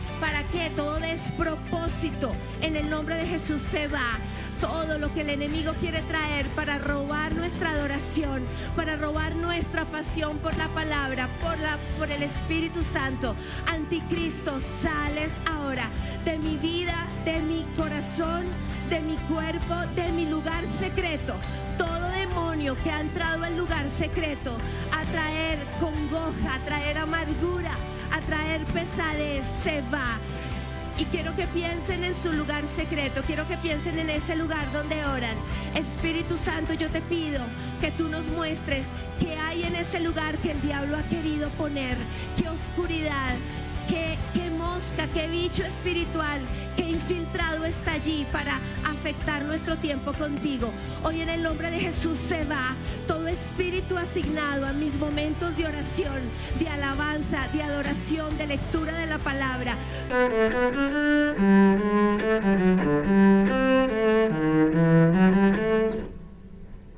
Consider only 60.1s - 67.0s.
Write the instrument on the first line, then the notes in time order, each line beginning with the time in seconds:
cello
60.10 B3
60.30 A3
60.52 B3
60.74 C#4
60.91 D4
61.37 G3
61.77 G#3
62.21 A3
62.42 G3
62.57 F#3
62.83 D3
63.05 G3
63.48 C4
63.89 A3
64.30 D#3
64.73 E3
65.13 F#3
65.33 G3
65.56 A3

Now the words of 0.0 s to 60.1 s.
para qué, todo despropósito, en el nombre de Jesús se va. Todo lo que el enemigo quiere traer para robar nuestra adoración, para robar nuestra pasión por la palabra, por, la, por el Espíritu Santo. Anticristo, sales ahora de mi vida, de mi corazón, de mi cuerpo, de mi lugar secreto. Todo demonio que ha entrado al lugar secreto a traer congoja, a traer amargura, a traer pesadez, se va. Y quiero que piensen en su lugar secreto, quiero que piensen en ese lugar donde oran. Espíritu Santo, yo te pido que tú nos muestres qué hay en ese lugar que el diablo ha querido poner, qué oscuridad, qué, qué mosca, qué bicho espiritual, qué infiltrado está allí para afectar nuestro tiempo contigo. Hoy en el nombre de Jesús se va todo espíritu asignado a mis momentos de oración, de alabanza, de adoración, de lectura de la palabra,